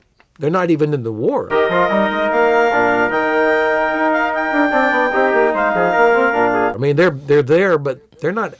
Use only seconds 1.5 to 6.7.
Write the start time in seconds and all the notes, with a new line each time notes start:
1.50 D#3 G4 A#4 D#5
1.68 F3 F4
1.89 G3 D#4
2.10 G#3
2.31 A#3 F5
2.72 A#2 D4
3.10 D#3 D#4 G5
3.93 D#4
4.12 F5
4.34 G5
4.51 D4
4.70 C4 D4 D5
4.90 B3
5.11 C4 D#4 G4
5.33 A#3
5.54 G#3 C5 F5
5.73 F3 G#4
5.92 A#3 A#4
6.12 C4
6.32 A#2 D4
6.53 G#4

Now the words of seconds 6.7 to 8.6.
I mean, they're they're there, but they're not.